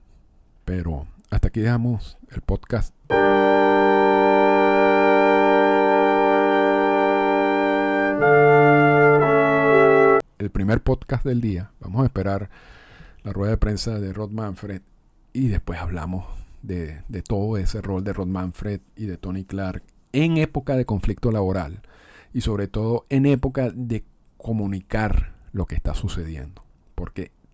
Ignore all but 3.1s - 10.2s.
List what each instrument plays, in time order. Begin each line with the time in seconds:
3.10 tuba G3, trombone D4, horn A#4, trumpet G5
8.18 tuba D3, horn A4, trumpet F5
9.19 tuba A3, trombone C#4, trumpet E5
9.70 horn G4